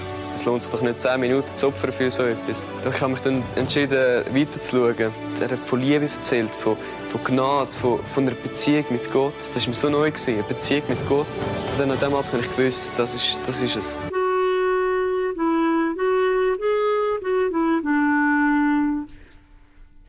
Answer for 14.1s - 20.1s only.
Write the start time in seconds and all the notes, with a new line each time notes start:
14.10 F#4
15.35 E4
15.95 F#4
16.58 G#4
17.21 F#4
17.50 E4
17.82 D4